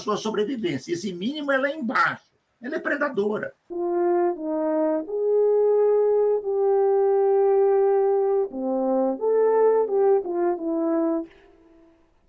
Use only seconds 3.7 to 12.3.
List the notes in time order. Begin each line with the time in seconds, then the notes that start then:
3.70 F4
4.35 D#4
5.07 G#4
6.42 G4
8.51 C4
9.18 A4
9.88 G4
10.24 F4
10.57 E4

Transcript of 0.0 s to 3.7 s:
sua sobrevivência. Esse mínimo ela é embaixo, ela é predadora.